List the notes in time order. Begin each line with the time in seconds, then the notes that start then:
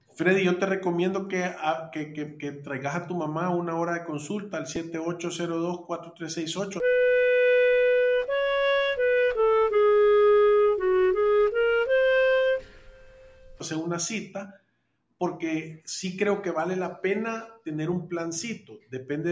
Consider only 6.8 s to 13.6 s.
6.80 B4
8.27 C#5
8.97 B4
9.34 A4
9.70 G#4
10.77 F#4
11.12 G#4
11.51 A#4
11.86 C5